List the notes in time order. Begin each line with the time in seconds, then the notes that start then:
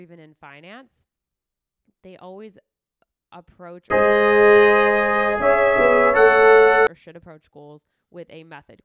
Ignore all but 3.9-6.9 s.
3.90 G#3 G#4 C5 D#5
5.39 C#4 C#5 E5
5.78 B3
6.14 A3 A4 F#5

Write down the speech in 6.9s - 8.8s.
or should approach goals with a method